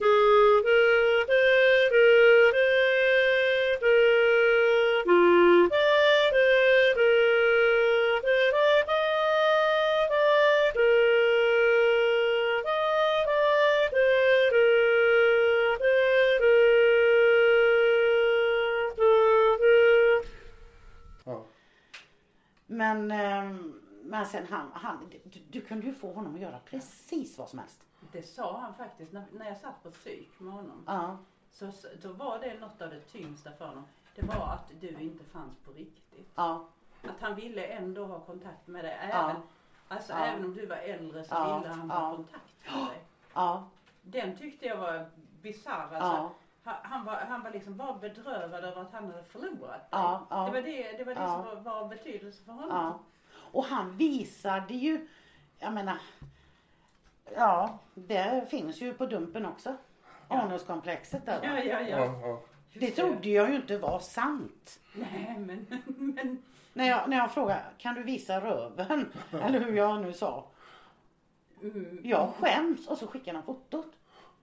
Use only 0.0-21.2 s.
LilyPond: \new Staff \with { instrumentName = "clarinet" } { \time 4/4 \tempo 4 = 95 gis'4 ais'4 c''4 ais'4 | c''2 ais'2 | f'4 d''4 c''4 ais'4~ | ais'4 c''8 d''8 dis''2 |
d''4 ais'2. | dis''4 d''4 c''4 ais'4~ | ais'4 c''4 ais'2~ | ais'2 a'4 ais'4 | }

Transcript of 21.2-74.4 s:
Ja. Men, ehm, men sen han, han du, du kunde ju få honom att göra precis vad som helst. Det sa han faktiskt när, när jag satt på psyk med honom. Ja, Så, så, då var det något av det tyngsta för honom. Det var att du inte fanns på riktigt. ja, Att han ville ändå ha kontakt med dig. Även, Ja. Alltså Ja. även om du var äldre så Ja. ville han Ja. ha kontakt med dig. ja, Den tyckte jag var bisarr. Alltså, Ja. han, var, han var liksom bara bedrövad över att han hade förlorat. Ja, ja. Det var det, det, var det Ja. som var, var betydelse för honom. ja. Och han visade ju, jag menar, ja, det finns ju på Dumpen också. Anuskomplexet där Ja, va? ja, ja. Ja, ja. Det trodde jag ju inte var sant. Nej, men, men När jag, när jag frågade, kan du visa röven? Eller hur jag nu sa. Mm, Jag skäms och så skickar han fotot.